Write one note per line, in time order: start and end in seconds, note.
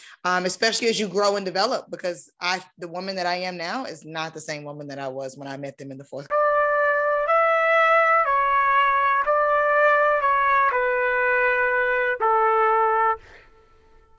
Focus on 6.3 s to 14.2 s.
6.30 7.27 D5
7.27 8.25 E5
8.25 9.23 C#5
9.26 10.21 D5
10.21 10.70 C#5
10.71 12.19 B4
12.20 13.18 A4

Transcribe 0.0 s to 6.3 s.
um, especially as you grow and develop because i the woman that i am now is not the same woman that i was when i met them in the fourth